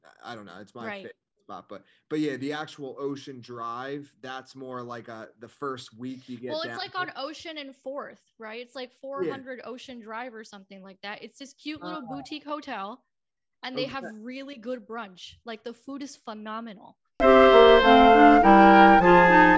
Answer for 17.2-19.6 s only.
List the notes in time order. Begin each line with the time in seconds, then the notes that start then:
17.20 C4 G4 C5 E5
17.52 A#3
17.81 A3 C4 F5
18.12 D4
18.41 G3 E4 A#4 G5
18.99 F3 F4 G#4 A5
19.27 D#4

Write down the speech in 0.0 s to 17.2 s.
I don't know, it's my right. Spot. But but yeah, the actual Ocean Drive, that's more like a the first week you get. Well, it's like on Ocean and Fourth, right? It's like 400 yeah. Ocean Drive or something like that. It's this cute little uh, boutique hotel, and they okay. have really good brunch. Like the food is phenomenal.